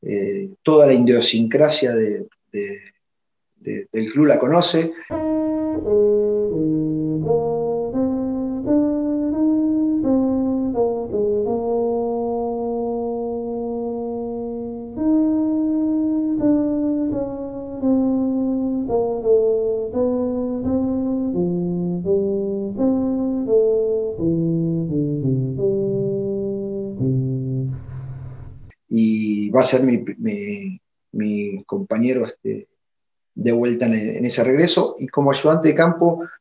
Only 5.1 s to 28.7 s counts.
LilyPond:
\new Staff \with { instrumentName = "tuba" } { \time 4/4 \tempo 4 = 85 dis'4 gis4 dis4 ais4 | c'4 d'4 dis'4 c'4 | ais8 gis8 ais2.~ | ais2 dis'2 |
d'4 cis'4 c'4. ais8 | a4 b4 c'4 f4 | g4 c'4 a4 e4 | d8 c8 g2 c4 | }